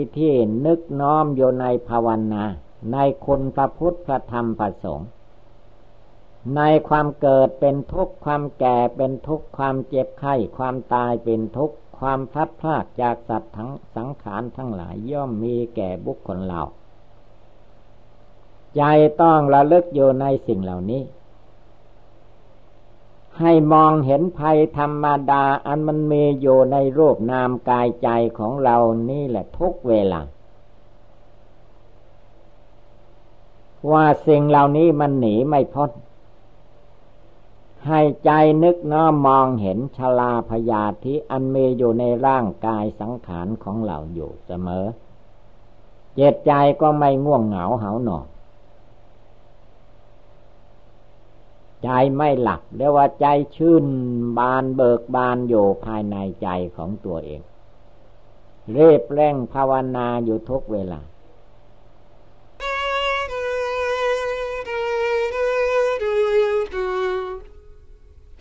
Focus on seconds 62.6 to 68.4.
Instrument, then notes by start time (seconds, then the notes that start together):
violin
62.60 C#5
63.28 B4
64.65 A#4
65.31 B4
65.98 G#4
66.72 F#4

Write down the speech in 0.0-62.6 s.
ที่นึกน้อมอยู่ในภาวนาในคุณพระพุทธพระธรรมพระสงฆ์ในความเกิดเป็นทุกข์ความแก่เป็นทุกข์ความเจ็บไข้ความตายเป็นทุกข์ความพลัดพรากจากสัตว์ทั้งสังขารทั้งหลายย่อมมีแก่บุคคลเราใจต้องระลึกอยู่ในสิ่งเหล่านี้ให้มองเห็นภัยธรรมดาอันมันมีอยู่ในรูปนามกายใจของเรานี่แหละทุกเวลาว่าสิ่งเหล่านี้มันหนีไม่พ้นให้ใจนึกน้อมมองเห็นชลาพยาธิอันมีอยู่ในร่างกายสังขารของเราอยู่เสมอเจตใจก็ไม่ง่วงเหงาเหาหนอนใจไม่หลับเรียกว่าใจชื่นบานเบิกบานอยู่ภายในใจของตัวเองเรีบเร่งภาวนาอยู่ทุกเวลา